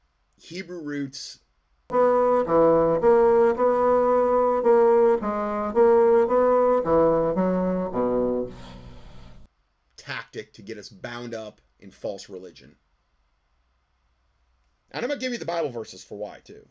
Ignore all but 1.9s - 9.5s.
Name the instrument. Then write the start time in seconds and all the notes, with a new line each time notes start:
bassoon
1.90 B3
2.46 E3
3.00 A#3
3.56 B3
4.62 A#3
5.21 G#3
5.73 A#3
6.27 B3
6.84 E3
7.34 F#3
7.91 B2